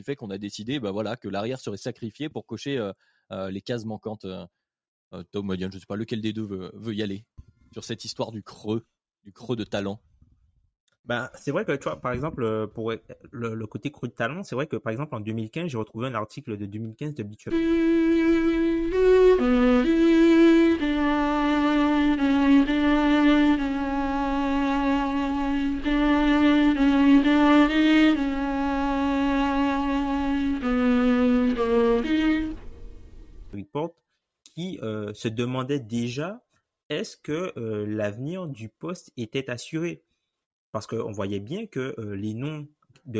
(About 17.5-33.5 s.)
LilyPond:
\new Staff \with { instrumentName = "viola" } { \time 4/4 \tempo 4 = 128 e'2. fis'4 | b4 e'2 d'4~ | d'2 cis'4 d'4~ | d'4 cis'2.~ |
cis'4.~ cis'16 d'2 cis'16~ | cis'8. d'4 dis'4 cis'4~ cis'16~ | cis'1 | b2 ais4 dis'4 | }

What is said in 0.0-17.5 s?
fait qu'on a décidé, bah voilà, que l'arrière serait sacrifié pour cocher les cases manquantes Tom Modian, je sais pas lequel des deux veut, y aller sur cette histoire du creux, du creux de talent. Ben, c'est vrai que tu vois, par exemple, euh, pour le, côté creux de talent, c'est vrai que par exemple en 2015, j'ai retrouvé un article de 2015 de Bleacher